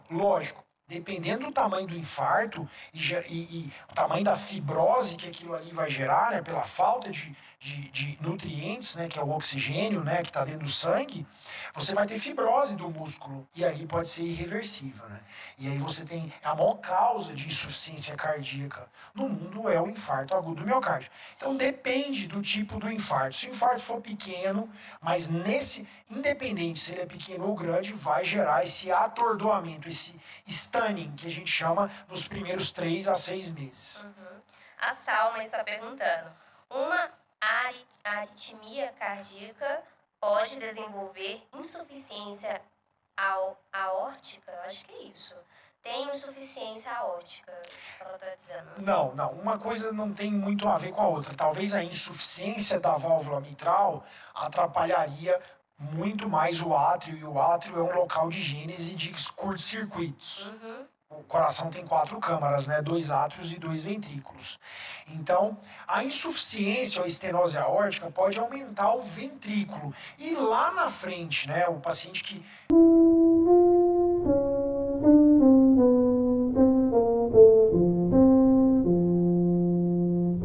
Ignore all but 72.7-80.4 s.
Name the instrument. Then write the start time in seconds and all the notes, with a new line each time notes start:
tuba
72.70 E4
73.46 F4
74.25 C#4
75.03 D4
75.39 C4
75.76 B3
76.55 C4
76.92 A#3
77.33 A3
77.72 F3
78.11 C4
78.84 F3